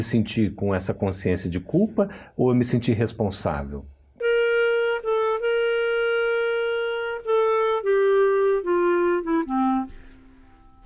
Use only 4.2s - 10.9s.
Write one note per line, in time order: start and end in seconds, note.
4.20 5.01 A#4
5.03 5.39 A4
5.39 7.21 A#4
7.24 7.83 A4
7.83 8.63 G4
8.63 9.23 F4
9.23 9.43 E4
9.45 9.85 C4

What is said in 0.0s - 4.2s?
sentir com essa consciência de culpa ou eu me sentir responsável?